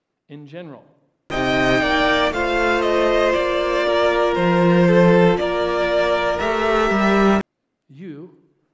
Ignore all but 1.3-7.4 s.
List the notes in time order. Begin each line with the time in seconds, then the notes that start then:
1.30 C3 D#4 D#5 G5
1.81 A#3 D5
2.31 A3 F4 C5 F5
2.81 D#5
3.32 A#3 D5
3.87 A#4
4.34 F3 C5
4.87 A4
5.37 A#3 A#4 D5
6.39 A3 G4 E5
6.90 G3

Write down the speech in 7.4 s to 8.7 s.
You